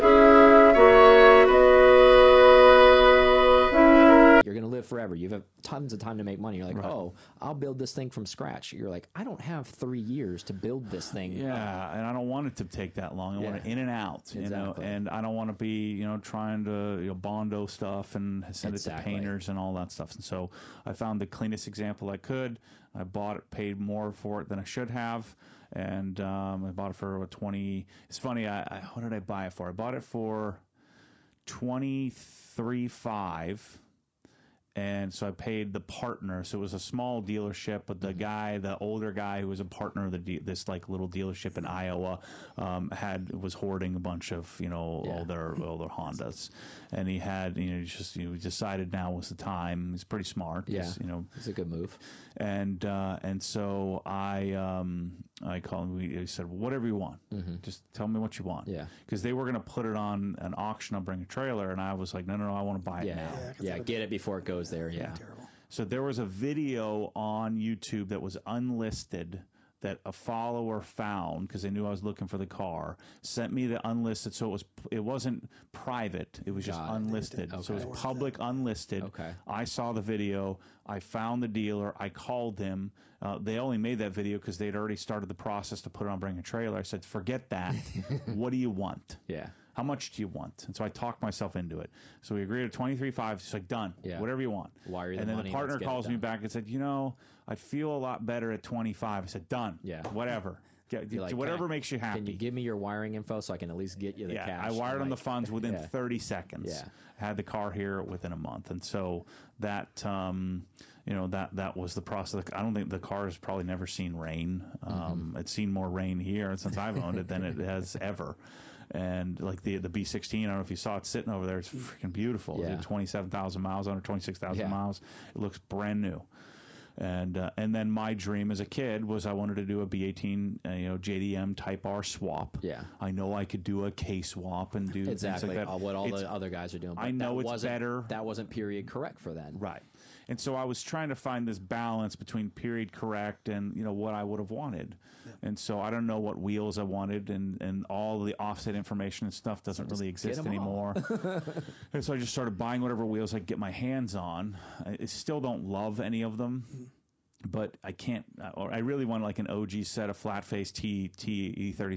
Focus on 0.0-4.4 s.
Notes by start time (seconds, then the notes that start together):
0.00 C#4 E4 G#4 E5
0.73 A#3 F#4 C#5
1.46 B3 B4 D#5
3.70 C#4 E4 E5
4.08 A#4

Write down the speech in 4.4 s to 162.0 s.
You're gonna live forever. You have tons of time to make money. You're like, oh, I'll build this thing from scratch. You're like, I don't have three years to build this thing. Yeah, and I don't want it to take that long. I want it in and out, you know, Exactly. and I don't want to be, you know, trying to you know, bondo stuff and send it to painters and all that stuff. And so I found the cleanest example I could. I bought it, paid more for it than I should have, and um, I bought it for a twenty. It's funny. I, I what did I buy it for? I bought it for twenty three five and so I paid the partner. So it was a small dealership, but the guy, the older guy who was a partner of the de- this like little dealership in Iowa, um, had was hoarding a bunch of you know Yeah. all their all their Hondas, and he had you know just you know, decided now was the time. He's pretty smart. Yeah. you know, It's a good move. and uh, and so I um, I called him. We he said well, whatever you want, just tell me what you want. Mm-hmm. Yeah. because they were going to put it on an auction. I'll bring a trailer, and I was like, no, no, no, I want to buy it Yeah. now. Yeah, that would get it before it goes there. Yeah. Terrible. So there was a video on YouTube that was unlisted that a follower found because they knew I was looking for the car. Sent me the unlisted, so it was it wasn't private. It was just unlisted. So it was public unlisted. Okay. I saw the video. I found the dealer. I called them. Uh, they only made that video because they'd already started the process to put it on Bring a Trailer. I said, forget that. what do you want? Yeah. How much do you want? And so I talked myself into it. So we agreed at twenty three five. It's like done. Yeah. Whatever you want. Wire you the and then money, the partner let's get it calls me done. back and said, you know, I feel a lot better at twenty five. I said, done. Yeah. Whatever. Get, You're like, whatever "Can I- makes you happy. Can you give me your wiring info so I can at least get you the yeah, cash? I wired on the funds within yeah. 30 seconds. Yeah. Had the car here within a month. And so that, um, you know, that, that was the process. I don't think the car has probably never seen rain. Um, Mm-hmm. It's seen more rain here since I've owned it than it has ever. And like the the B16, I don't know if you saw it sitting over there. It's freaking beautiful. Yeah. It's 27,000 miles under it, 26,000 Yeah. miles. It looks brand new and uh, and then my dream as a kid was I wanted to do a B18 uh, you know JDM Type R swap. Yeah. I know I could do a K swap and do Exactly like that. what all It's- the other guys are doing. I know that it's wasn't- better. That wasn't period correct for then. right. And so I was trying to find this balance between period correct and you know what I would have wanted. And so I don't know what wheels I wanted and and all the offset information and stuff doesn't really exist anymore. and so I just started buying whatever wheels I could get my hands on. I I still don't love any of them. But I can't. Or I really want like an OG set of flat face T T E thirty